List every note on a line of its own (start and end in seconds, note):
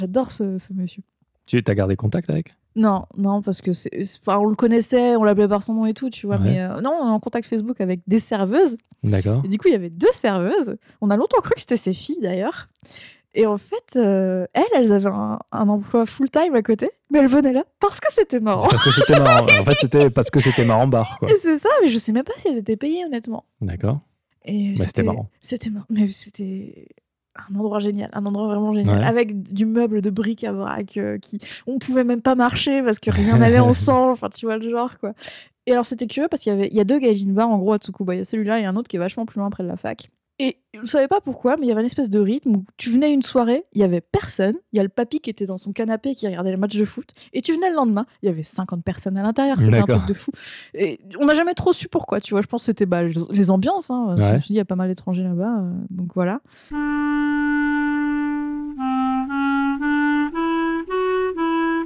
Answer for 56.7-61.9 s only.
56.71 58.76 D4
58.76 59.27 C4
59.27 59.78 C#4
59.78 60.29 D4
60.31 60.83 E4
60.87 61.33 F#4
61.33 61.85 E4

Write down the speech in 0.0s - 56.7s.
J'adore ce, ce monsieur. Tu as gardé contact avec? Non, non, parce que c'est, c'est- enfin, on le connaissait, on l'appelait par son nom et tout, tu vois. Ouais. Mais euh, non, on est en contact Facebook avec des serveuses. D'accord. Et du coup, il y avait deux serveuses. On a longtemps cru que c'était ses filles d'ailleurs. Et en fait, euh, elles, elles avaient un, un emploi full-time à côté, mais elles venaient là parce que c'était marrant. Parce que c'était marrant. En fait, c'était parce que c'était marrant bar, quoi. C'est ça, mais je sais même pas si elles étaient payées honnêtement. D'accord. Et Bah, c'était marrant. C'était marrant. Mais c'était un endroit génial, un endroit vraiment génial, Ouais. avec du meuble de bric-à-brac euh, qui on pouvait même pas marcher parce que rien n'allait ensemble. Enfin, tu vois le genre quoi. Et alors c'était curieux parce qu'il y avait il y a deux gaijin bars en gros à Tsukuba. Il y a celui-là et un autre qui est vachement plus loin près de la fac. Et je savais pas pourquoi, mais il y avait une espèce de rythme où tu venais une soirée, il y avait personne, il y a le papy qui était dans son canapé qui regardait le match de foot, et tu venais le lendemain, il y avait 50 personnes à l'intérieur, c'était un truc de fou. Et on n'a jamais trop su pourquoi, tu vois. Je pense que c'était bah, les ambiances. Hein. Je me suis dit, il y a pas mal d'étrangers là-bas, euh, donc voilà.